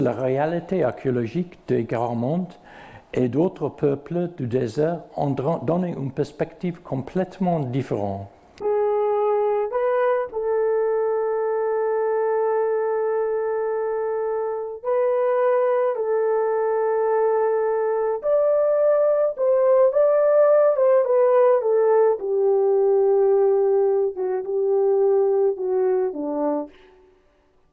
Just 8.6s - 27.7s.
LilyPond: \new Staff \with { instrumentName = "horn" } { \time 4/4 \tempo 4 = 106 gis'2 b'4 a'4~ | a'1~ | a'2. b'4~ | b'4 a'2.~ |
a'4 d''2 c''4 | d''4. c''8 b'4 a'4 | g'2.~ g'8 fis'8 | g'2 fis'4 d'4 | }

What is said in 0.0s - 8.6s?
la réalité archéologique des Garmontes et d'autres peuples du désert ont donné une perspective complètement différente.